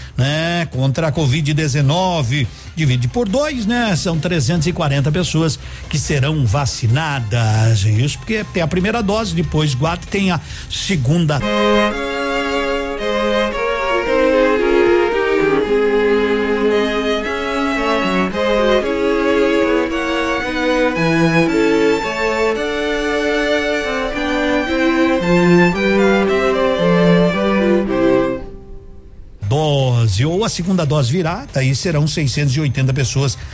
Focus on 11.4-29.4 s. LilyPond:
<<
  \new Staff \with { instrumentName = "violin" } { \time 4/4 \tempo 4 = 113 dis''4 f''2 dis''4 | cis''4 c''4 ais'4. gis'8~ | gis'2 dis''4 e''4~ | e''4 dis''4 cis''2 |
fis''2 gis''4 a''4~ | a''4 fis''2. | g''2 a''4 g''8 f''8 | e''8 d''2~ d''8 c''4 | }
  \new Staff \with { instrumentName = "violin" } { \time 4/4 c''4 cis''2 c''4 | ais'4. gis'4. g'4 | gis'1 | cis''4 c''4 gis'2 |
cis''4 b'2 a'4 | cis''4 d''2.~ | d''4 c''2 b'4 | c''2 b'4 g'4 | }
  \new Staff \with { instrumentName = "viola" } { \time 4/4 gis'1~ | gis'8 g'16 f'16 dis'4 f'4 dis'8. cis'16 | c'2. cis'4~ | cis'4 gis'8 fis'8 e'2~ |
e'4 dis'4 e'2 | a'1 | d'4 e'4 f'4 g'4~ | g'4 a'4 g'8 f'8 e'4 | }
  \new Staff \with { instrumentName = "cello" } { \time 4/4 gis4 cis'2 gis4 | ais4 c'4 cis'8 ais8 dis'8 dis8 | gis2. cis'4 | a8 fis8 gis4 cis'4. b8 |
ais4 b4 e4 cis'4 | a4 d'2~ d'8 c'8 | b4 c'4 f4 g4 | c'4 f4 g4 c4 | }
>>